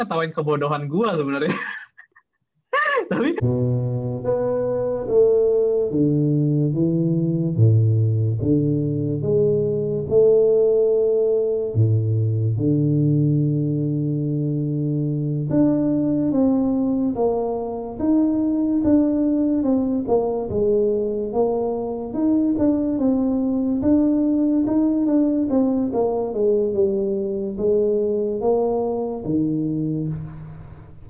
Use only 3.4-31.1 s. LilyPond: \new Staff \with { instrumentName = "tuba" } { \time 4/4 \tempo 4 = 72 b,4 b4 a4 d4 | e4 a,4 d4 gis4 | a2 a,4 d4~ | d2~ d8 d'4 c'8~ |
c'8 ais4 dis'4 d'4 c'8 | ais8 gis4 ais4 dis'8 d'8 c'8~ | c'8 d'4 dis'8 d'8 c'8 ais8 gis8 | g4 gis4 ais4 dis4 | }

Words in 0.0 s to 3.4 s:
ngetawain kebodohan gua sebenarnya. Tapi